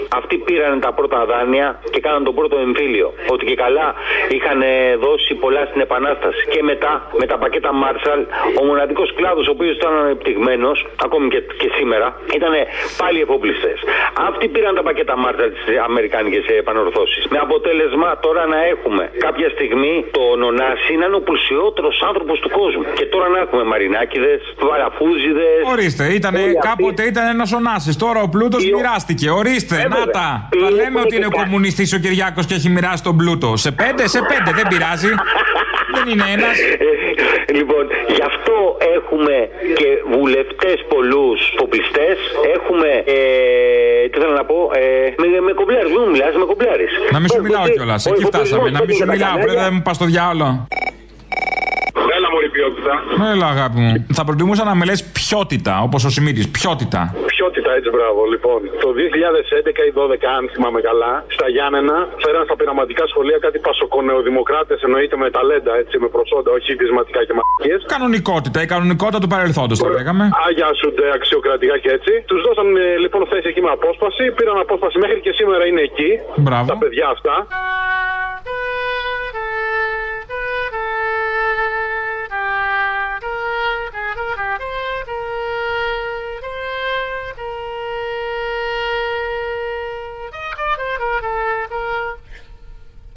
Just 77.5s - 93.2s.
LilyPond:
\new Staff \with { instrumentName = "oboe" } { \time 4/4 \tempo 4 = 131 fis'2 b'2 | a'2 b'4 a'4~ | a'2~ a'8 g'4.~ | g'8 ais'4. gis'8 ais'8 g'8 c''8~ |
c''8 ais'2. c''8~ | c''4. ais'2~ ais'8~ | ais'1 | dis''8 d''8 c''8 ais'8 a'4 ais'4 | }